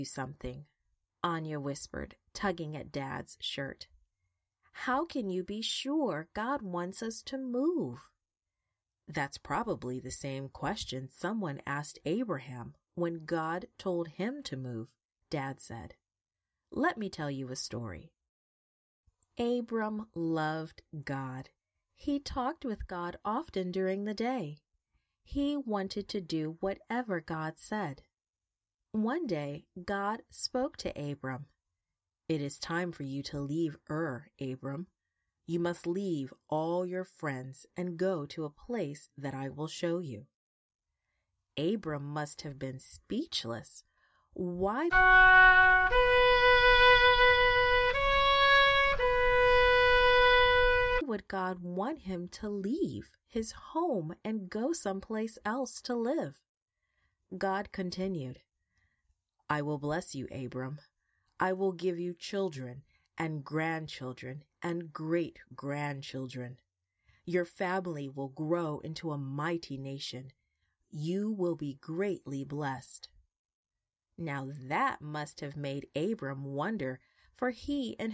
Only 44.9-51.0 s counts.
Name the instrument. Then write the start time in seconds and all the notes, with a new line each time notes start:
oboe
44.91 F#4
45.90 B4
47.93 C#5
48.99 B4